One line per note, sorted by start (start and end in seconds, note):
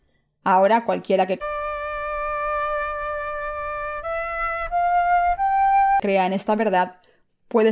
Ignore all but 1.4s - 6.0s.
1.40 4.02 D5
4.02 4.68 E5
4.70 5.36 F5
5.37 6.00 G5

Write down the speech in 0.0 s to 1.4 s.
Ahora cualquiera que